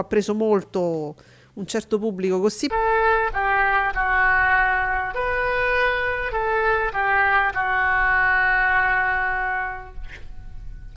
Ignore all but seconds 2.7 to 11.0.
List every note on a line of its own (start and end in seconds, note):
2.70 3.30 A4
3.33 3.93 G4
3.94 5.14 F#4
5.14 6.32 B4
6.32 6.92 A4
6.92 7.52 G4
7.54 9.94 F#4